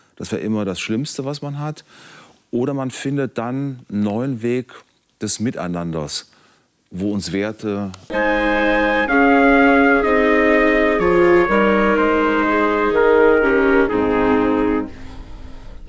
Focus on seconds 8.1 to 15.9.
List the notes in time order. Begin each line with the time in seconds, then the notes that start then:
8.10 G#3 D#4 C5 G#5
9.06 C#4 G#4 F5
10.03 C4 D#4 D#5
10.99 F3 F4 C#5
11.47 G3 D#4 A#4
11.96 G#3 C5
12.47 G#4
12.90 D#3 A#4
13.41 C#4 G4
13.88 G#2 C4 D#4 G#4